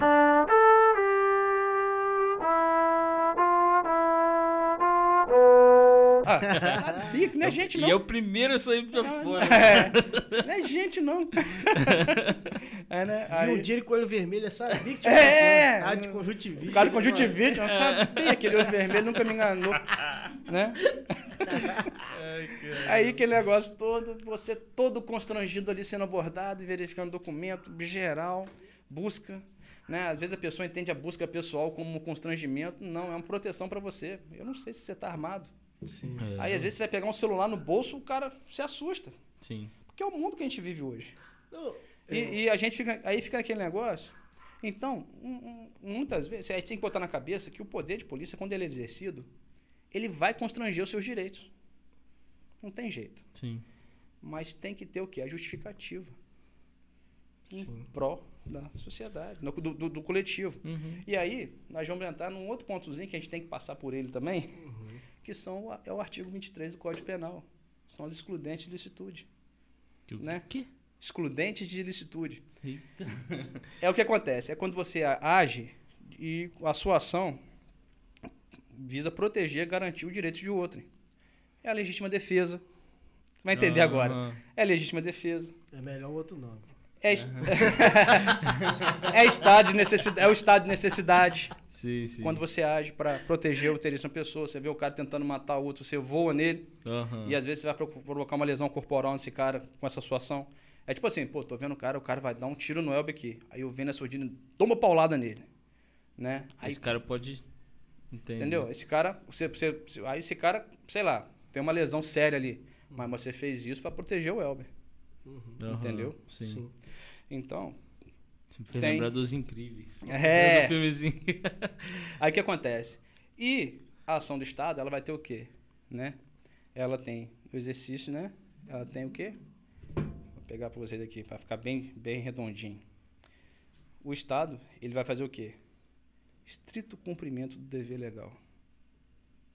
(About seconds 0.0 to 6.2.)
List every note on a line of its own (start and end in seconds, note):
0.00 0.47 D4
0.48 0.94 A4
0.94 2.38 G4
2.41 3.36 E4
3.36 3.84 F4
3.84 4.79 E4
4.79 5.27 F4
5.28 6.24 B3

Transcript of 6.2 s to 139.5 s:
Ah, sabia que não é gente, não. E é o primeiro a sair pra fora. É, não é gente, não. É, né? Viu Aí, um dia ele com o olho vermelho, eu sabia que tinha É! coisa. Ah, de conjuntivite. o cara de conjuntivite, eu sabia. Aquele olho vermelho nunca me enganou. Né? Ai. Aí aquele negócio todo, você todo constrangido ali sendo abordado e verificando documento, geral, busca. Né? Às vezes a pessoa entende a busca pessoal como um constrangimento. Não, é uma proteção pra você. Eu não sei se você tá armado. Sim. É, Aí às vezes você vai pegar um celular no bolso, o cara se assusta. Sim. Porque é o mundo que a gente vive hoje. Não, E, eu- e a gente fica. Aí fica aquele negócio. Então, um- um- muitas vezes, a gente tem que botar na cabeça que o poder de polícia, quando ele é exercido, ele vai constranger os seus direitos. Não tem jeito. Sim. Mas tem que ter o quê? A justificativa. Em Sim. pró da sociedade, no- do, do- do coletivo. Uhum. E aí, nós vamos entrar num outro pontozinho que a gente tem que passar por ele também, Uhum. que são, o- é o artigo 23 do Código Penal. São as excludentes de licitude. Que, Né? Que? Excludentes de licitude. Eita. É o que acontece, é quando você age e a sua ação visa proteger, garantir o direito de outro. É a legítima defesa. Você vai entender Ah. agora. É a legítima defesa. É melhor o outro nome. É, est- é, estado de necessidade, é o estado de necessidade. Sim, sim. Quando você age para proteger o interesse de uma pessoa, você vê o cara tentando matar o outro, você voa nele Aham. e às vezes você vai pro- provocar uma lesão corporal nesse cara com essa sua ação. É tipo assim, pô, tô vendo o cara, o cara vai dar um tiro no Elber aqui. Aí eu venho na surdina, dou uma paulada nele. Né? Aí, Esse cara pode. Entendeu? Esse cara, você, você, aí esse cara, sei lá, tem uma lesão séria ali. Mas você fez isso para proteger o Elber. Aham, entendeu? Sim. Sim. Então, fez Tem. lembrar dos incríveis. É. Do filmezinho. Aí o que acontece? E a ação do Estado, ela vai ter o quê? Né? Ela tem o exercício, né? Ela tem o quê? Vou pegar para vocês aqui, para ficar bem, bem redondinho. O Estado, ele vai fazer o quê? Estrito cumprimento do dever legal.